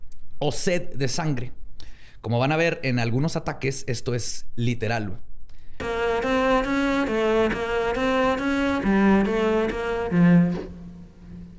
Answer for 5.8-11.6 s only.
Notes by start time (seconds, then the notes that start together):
5.80 A#3
6.22 C4
6.64 C#4
7.07 A3
7.52 A#3
7.95 C4
8.38 C#4
8.83 G3
9.25 A3
9.70 A#3
10.10 F3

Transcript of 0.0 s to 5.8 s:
o sed de sangre. Como van a ver en algunos ataques, esto es literal.